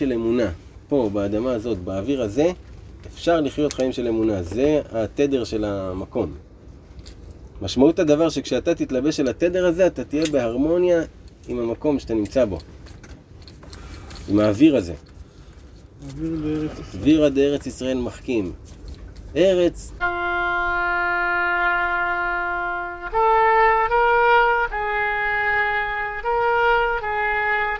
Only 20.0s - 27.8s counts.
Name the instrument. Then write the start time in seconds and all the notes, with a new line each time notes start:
oboe
20.00 F4
23.12 A4
23.89 A#4
24.70 G#4
26.23 A#4
27.01 G#4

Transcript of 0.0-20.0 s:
של אמונה. פה, באדמה הזאת, באוויר הזה, אפשר לחיות חיים של אמונה. זה התדר של המקום. משמעות הדבר שכשאתה תתלבש על התדר הזה, אתה תהיה בהרמוניה עם המקום שאתה נמצא בו. עם האוויר הזה. אוויר. אווירא דארץ ישראל מחכים. ארץ,